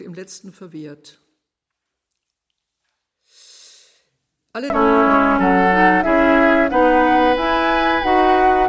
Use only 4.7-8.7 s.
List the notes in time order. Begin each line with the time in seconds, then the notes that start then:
4.70 A3 C#4 E4 C#5
5.05 G#3
5.38 F#3 A4 F#5
5.70 D#4
6.02 C#4 E4 G#4 E5
6.69 B3 D#4 B4 F#5
7.36 E4 G#5
8.03 D#4 F#4 F#5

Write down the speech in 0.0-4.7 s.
im Letzten verwehrt. Alle